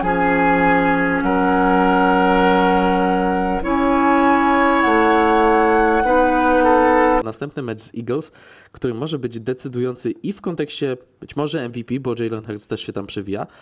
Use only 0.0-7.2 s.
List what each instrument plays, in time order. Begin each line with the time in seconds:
0.00 bassoon F3, clarinet C#4, oboe G#4, flute G#5
1.22 bassoon F#3, oboe A#4, flute F#5
3.62 bassoon C#4, clarinet E4, oboe C#5, flute G#5
4.80 bassoon A3, flute F#5
6.03 bassoon B3, clarinet D#4, oboe B4
6.63 oboe A4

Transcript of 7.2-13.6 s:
Następny mecz z Eagles, który może być decydujący i w kontekście być może MVP, bo Jalen Hurts też się tam przewija,